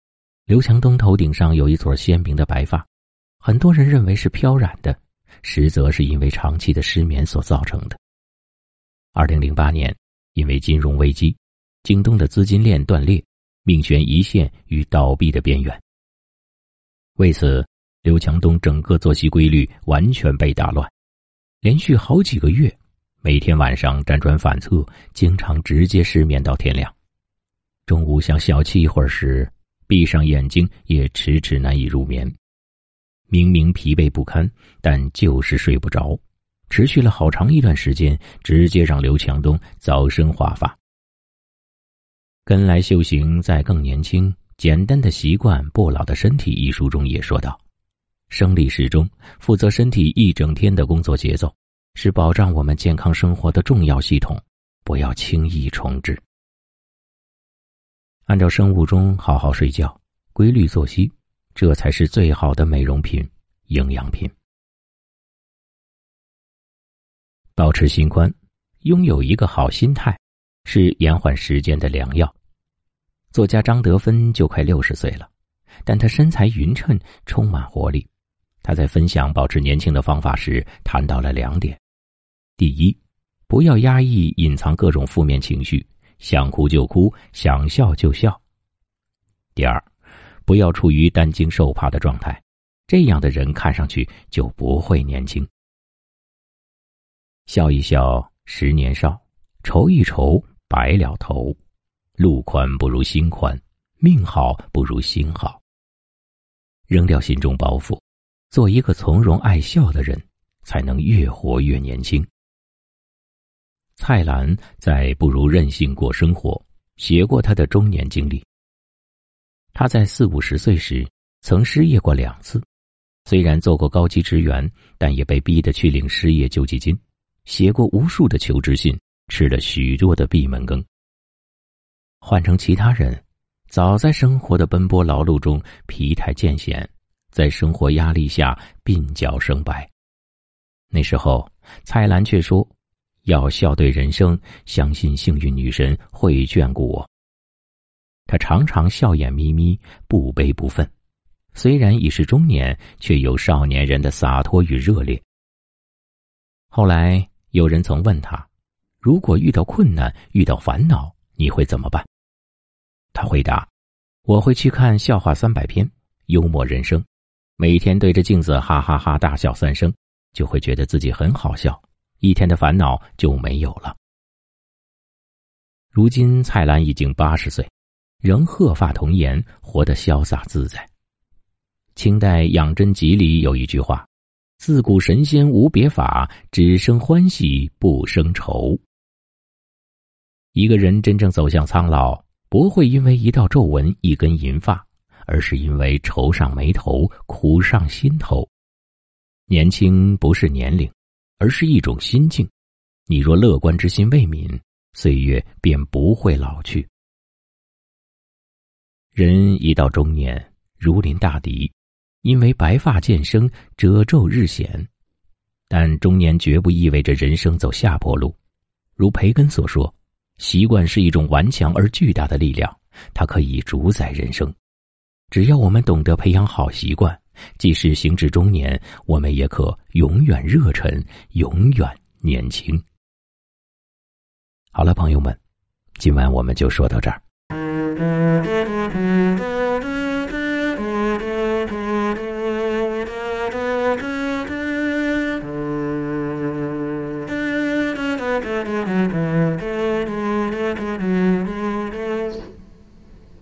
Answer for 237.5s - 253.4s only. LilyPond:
\new Staff \with { instrumentName = "cello" } { \time 4/4 \tempo 4 = 129 dis4 e4 a8 gis8 fis4 | b4 cis'4 d'4 gis4 | a4 gis4 a2 | ais4 b4 cis'4 d'4~ |
d'4 d2.~ | d4 d'4. cis'8 b8 a8 | gis8 fis8 e4 a4 gis4 | a8 gis8 fis4 gis4 a4 | }